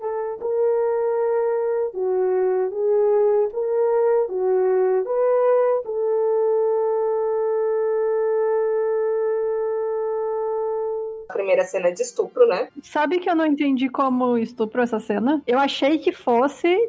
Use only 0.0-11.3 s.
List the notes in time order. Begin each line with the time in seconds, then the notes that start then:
0.00 A4
0.41 A#4
1.93 F#4
2.71 G#4
3.53 A#4
4.28 F#4
5.05 B4
5.85 A4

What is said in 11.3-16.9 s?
primeira cena de estupro, né? Sabe que eu não entendi como estupro essa cena? Eu achei que fosse,